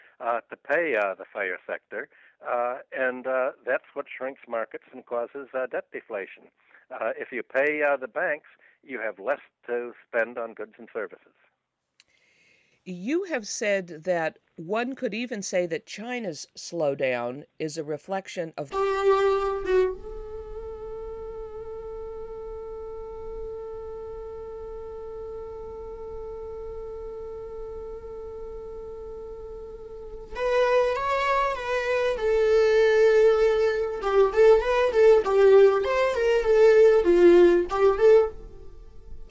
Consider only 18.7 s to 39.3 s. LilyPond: \new Staff \with { instrumentName = "viola" } { \time 4/4 \tempo 4 = 98 g'4. fis'8 a'2~ | a'1~ | a'1~ | a'1~ |
a'2. b'4 | cis''4 b'4 a'2~ | a'4 g'8 a'8 b'8 a'8 g'4 | c''8 ais'8 a'4 f'4 g'8 a'8 | }